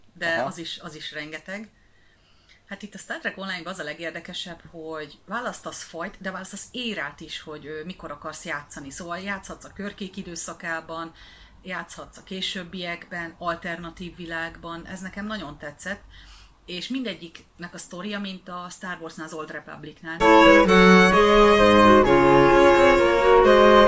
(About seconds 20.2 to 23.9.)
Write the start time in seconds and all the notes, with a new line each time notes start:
20.20 A3 E4 A4 C#5
20.43 G#3 B4
20.65 F#3 A4 C#5 F#5
21.11 G#3 G#4 D#5
21.58 G#2 C5
21.83 F#4
22.03 C#3 F4 G#4 C#5
22.51 C#4
22.75 C4
22.98 A#3 A#4
23.19 F#4
23.43 G#3 C5 D#5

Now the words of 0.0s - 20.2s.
de az is, az is rengeteg. Hát itt a Star Trek online az a legérdekesebb, hogy választasz fajt, de választasz érát is, hogy mikor akarsz játszani. Szóval játszhatsz a körkék időszakában, játszhatsz a későbbiekben, alternatív világban, ez nekem nagyon tetszett. És mindegyiknek a sztoria, mint a Star Wars-nál, az Old Republic-nál.